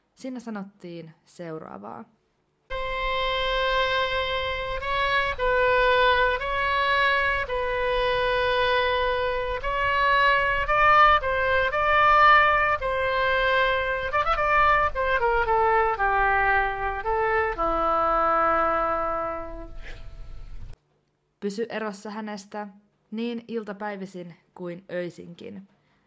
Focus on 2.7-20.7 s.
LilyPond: \new Staff \with { instrumentName = "oboe" } { \time 4/4 \tempo 4 = 113 c''1 | cis''4 b'2 cis''4~ | cis''4 b'2.~ | b'4 cis''2 d''4 |
c''4 d''2 c''4~ | c''4. d''16 e''16 d''4 c''8 ais'8 | a'4 g'2 a'4 | e'1 | }